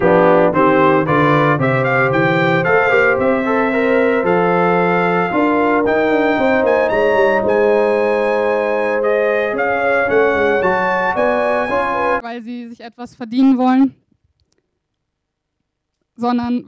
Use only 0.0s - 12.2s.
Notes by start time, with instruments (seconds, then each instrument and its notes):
0.00 tuba F3, trombone B3, horn D4, trumpet G4
0.52 tuba D#3, trombone C4, horn G4, trumpet C5
1.04 tuba D3, trombone F4, horn B4, trumpet D5
1.58 tuba C3, trombone G4, horn C5, trumpet E5
1.84 trumpet F5
2.11 tuba E3, trumpet G5
2.63 tuba A3, trombone A4, trumpet F5
2.89 tuba A#3, trombone G4
3.19 tuba C4, trumpet E5
3.45 trombone A4
3.72 trombone A#4
4.23 tuba F3, trombone A4, trumpet F5
5.31 tuba D4, trombone F4, horn A#4
5.85 tuba D#4, trombone D#4, trumpet G5
6.10 tuba D4
6.38 tuba C4, horn C5
6.63 tuba A#3, trumpet G#5
6.89 tuba G#3, horn C#5, trumpet A#5
7.14 tuba G3
7.43 tuba G#3, horn C5, trumpet G#5
9.02 trombone G#4, trumpet D#5
9.52 tuba C#4, horn C#5, trumpet F5
10.06 tuba A3, trombone C#4, trumpet F#5
10.34 tuba G#3
10.61 tuba F#3, trombone F#4, trumpet A5
11.14 tuba B3, horn D5, trumpet G#5
11.68 tuba C#4, trombone F4, horn C#5
11.94 horn B4